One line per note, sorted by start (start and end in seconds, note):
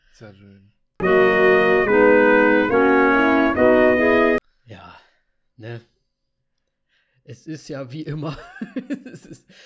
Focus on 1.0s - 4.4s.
1.00 1.84 F#3
1.00 1.87 A#3
1.00 1.87 F#4
1.00 1.86 D#5
1.84 2.68 G#3
1.84 2.70 B3
1.84 2.69 D#4
1.84 2.70 B4
2.69 3.53 A#3
2.69 3.54 C#4
2.69 3.12 F#4
2.69 3.54 C#5
3.13 3.55 E4
3.54 4.38 B3
3.54 3.95 D#4
3.54 3.96 F#4
3.54 4.38 D#5
3.95 4.37 E4
3.95 4.38 G#4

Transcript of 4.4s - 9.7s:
Ja, ne? Es ist ja wie immer. ist,